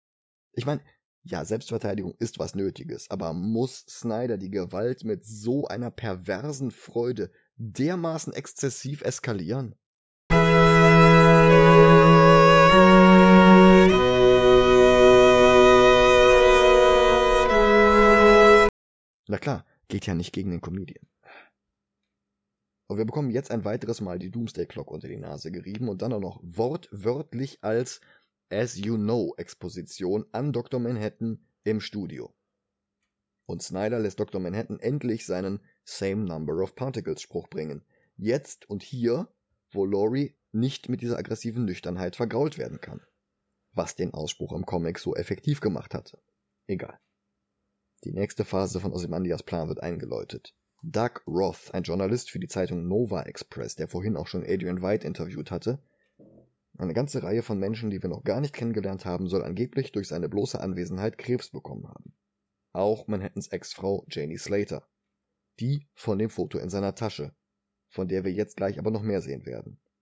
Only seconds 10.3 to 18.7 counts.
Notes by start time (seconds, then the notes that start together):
10.30 E3 G#4 B4 E5
11.49 C#5
12.69 F#3 F#4 A#4
13.88 B2 B4 D#5
16.30 A#3
17.49 G#3 G#4 E5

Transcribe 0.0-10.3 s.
Ich meine, ja, Selbstverteidigung ist was Nötiges, aber muss Snyder die Gewalt mit so einer perversen Freude dermaßen exzessiv eskalieren?